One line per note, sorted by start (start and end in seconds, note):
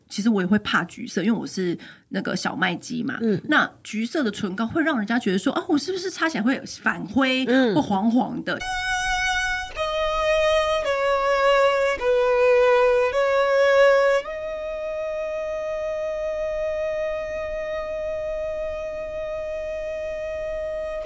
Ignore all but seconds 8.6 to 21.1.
8.60 9.71 F#5
9.76 10.84 D#5
10.84 11.98 C#5
12.00 13.12 B4
13.12 14.24 C#5
14.24 21.03 D#5